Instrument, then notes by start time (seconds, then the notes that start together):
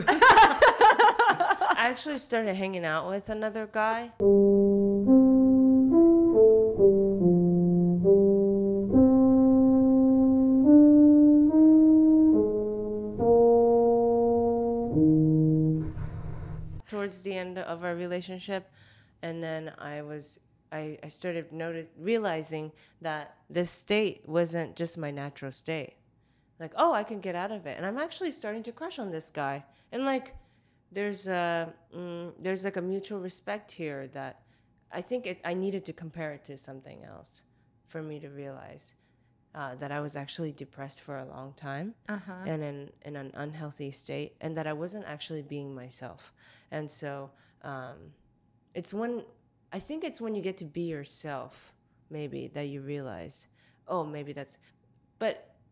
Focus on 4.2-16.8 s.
tuba
4.20 G3
5.06 C4
5.91 E4
6.33 A3
6.77 G3
7.20 F3
8.03 G3
8.92 C4
10.63 D4
11.48 D#4
12.32 G#3
13.18 A#3
14.92 D#3